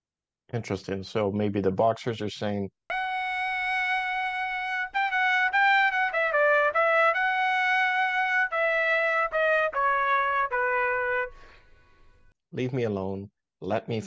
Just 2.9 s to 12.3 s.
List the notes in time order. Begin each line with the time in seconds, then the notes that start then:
2.90 F#5
4.93 G5
5.11 F#5
5.52 G5
5.91 F#5
6.12 E5
6.32 D5
6.74 E5
7.14 F#5
8.50 E5
9.32 D#5
9.73 C#5
10.51 B4